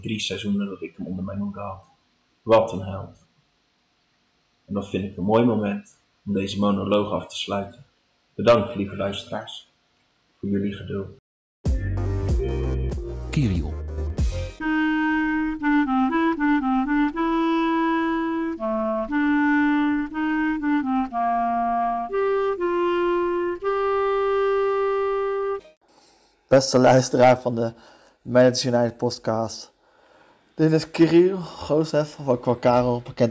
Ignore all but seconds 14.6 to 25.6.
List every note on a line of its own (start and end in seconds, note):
14.60 15.57 D#4
15.60 15.85 D4
15.85 16.09 C4
16.09 16.34 E4
16.36 16.60 D4
16.60 16.85 C4
16.85 17.10 D4
17.13 18.57 E4
18.57 19.07 A3
19.08 20.08 D4
20.10 20.59 D#4
20.59 20.82 D4
20.82 21.07 C4
21.10 22.09 A#3
22.09 22.57 G4
22.57 23.57 F4
23.61 25.60 G4